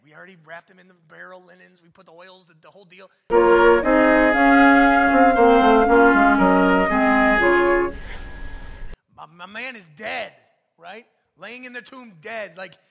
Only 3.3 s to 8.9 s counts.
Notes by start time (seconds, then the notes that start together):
3.30 A#3 F4 A#4 C#5
3.81 C4 D#4 G#4 D#5
4.33 C#4 F5
5.11 C4
5.34 A#3 C4 C5
5.60 A3
5.84 A#3 C#4
5.90 F4
6.13 G#3
6.37 F#3 A#4 D#5
6.87 G#3 C4 G#4
7.38 C#3 F4 C#5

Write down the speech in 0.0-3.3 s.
We already wrapped him in the barrel linens. We put the oils, the, the whole deal.